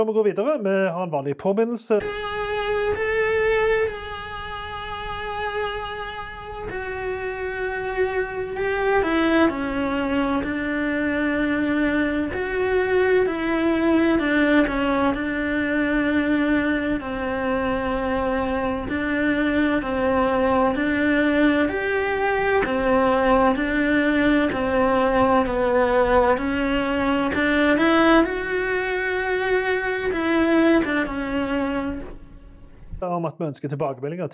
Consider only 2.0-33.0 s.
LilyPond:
\new Staff \with { instrumentName = "cello" } { \time 4/4 \tempo 4 = 64 gis'4 a'4 gis'2~ | gis'4 fis'2 g'8 e'8 | cis'4 d'2 fis'4 | e'4 d'8 cis'8 d'2 |
c'2 d'4 c'4 | d'4 g'4 c'4 d'4 | c'4 b4 cis'4 d'8 e'8 | fis'2 e'8. d'16 cis'4 | }